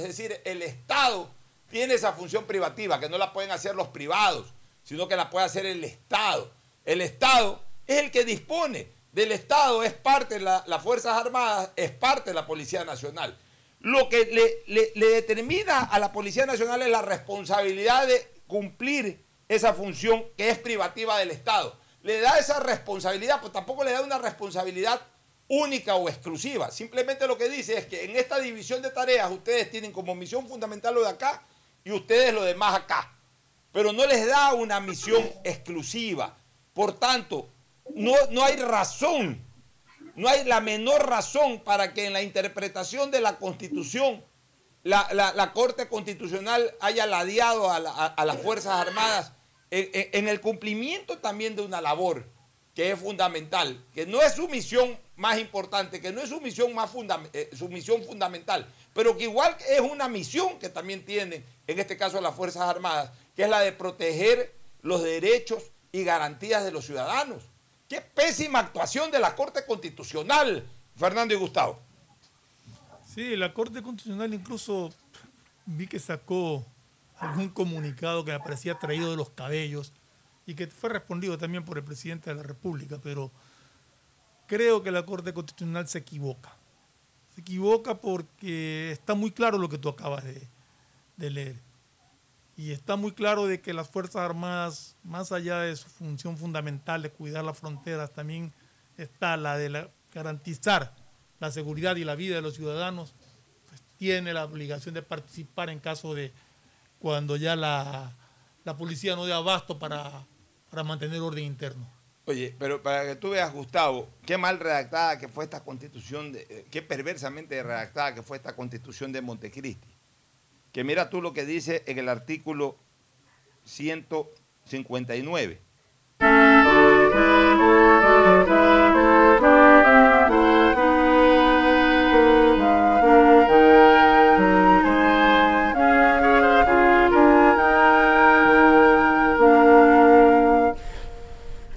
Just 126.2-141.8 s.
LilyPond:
<<
  \new Staff \with { instrumentName = "flute" } { \time 4/4 \tempo 4 = 132 e''4 d''2 cis''4 | d''4 e''4 c''4 d''4 | e''4 fis''2.~ | fis''2 f''2 |
g''2 ais''4 gis''4~ | gis''4 f''2. | gis''4 g''2.~ | g''4 f''2. | }
  \new Staff \with { instrumentName = "oboe" } { \time 4/4 a'2 b'4 a'4~ | a'4 b'4 a'4 g'4~ | g'4 c''4 b'2~ | b'2. ais'4~ |
ais'2. c''4~ | c''4 gis'4 cis''8 c''8 gis'4 | ais'1~ | ais'1 | }
  \new Staff \with { instrumentName = "clarinet" } { \time 4/4 cis'4 fis'4 e'2 | fis'4 e'2 d'4 | c'8 b8 e'4 dis'2~ | dis'2. d'4 |
dis'1~ | dis'4 cis'4 gis'4 f'4~ | f'4 dis'2.~ | dis'4 d'2. | }
  \new Staff \with { instrumentName = "bassoon" } { \time 4/4 a4 d4 gis4 a4 | gis8 fis8 gis4 a4 b4 | c'4 a4 b2~ | b4 ais4 gis4 ais4 |
dis2 fis4 gis4~ | gis4 cis'2 cis4 | d'4 dis'2 dis4~ | dis4 ais2. | }
>>